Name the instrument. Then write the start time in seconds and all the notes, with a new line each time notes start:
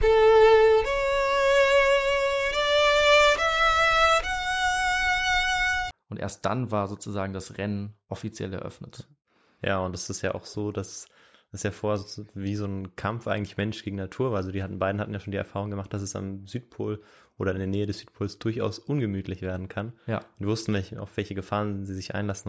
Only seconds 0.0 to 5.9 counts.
violin
0.01 A4
0.84 C#5
2.52 D5
3.37 E5
4.23 F#5